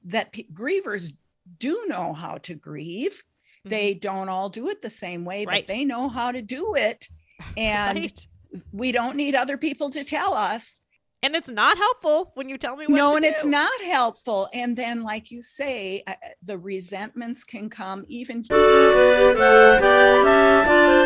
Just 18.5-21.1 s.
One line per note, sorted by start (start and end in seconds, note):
18.50 18.70 D4
18.50 19.14 F#4
18.50 18.94 A4
18.50 19.35 D5
18.70 18.91 C#4
18.94 19.35 B3
18.94 19.37 B4
19.15 19.33 G4
19.33 19.79 A3
19.33 19.76 A4
19.33 19.81 C5
19.33 19.80 F#5
19.79 20.21 B3
19.79 20.65 G4
19.79 20.23 D5
19.79 20.13 G5
20.13 20.23 B5
20.21 20.65 C#4
20.21 20.66 E5
20.21 21.06 A5
20.65 21.06 D4
20.65 21.06 F4
20.65 20.87 D5
20.87 21.06 C5